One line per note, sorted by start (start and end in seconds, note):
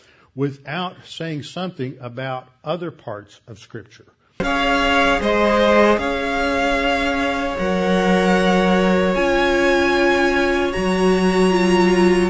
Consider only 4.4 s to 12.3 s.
4.40 5.19 C#4
4.40 7.58 G#4
4.40 5.20 C#5
4.40 5.21 F5
5.20 5.97 G#3
5.20 5.99 C5
5.20 5.98 D#5
5.97 7.55 C#4
5.97 12.30 C#5
5.97 7.56 F5
7.58 9.15 F#3
7.58 9.15 A#4
7.58 9.14 F#5
9.14 10.73 C#4
9.14 10.72 F4
9.14 10.72 G#5
10.72 12.30 F#3
10.72 11.50 F#4
10.72 12.30 A#5
11.50 12.29 F4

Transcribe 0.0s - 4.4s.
without saying something about other parts of Scripture.